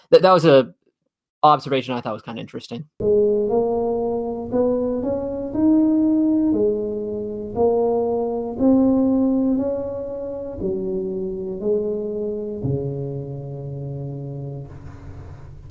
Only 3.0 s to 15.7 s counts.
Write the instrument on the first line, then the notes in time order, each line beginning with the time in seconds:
tuba
3.00 G#3
3.49 A#3
4.52 B3
5.02 C#4
5.53 D#4
6.52 G#3
7.55 A#3
8.58 C4
9.56 C#4
10.61 F#3
11.60 G#3
12.63 C#3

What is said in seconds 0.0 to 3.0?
That, that was a observation I thought was kind of interesting.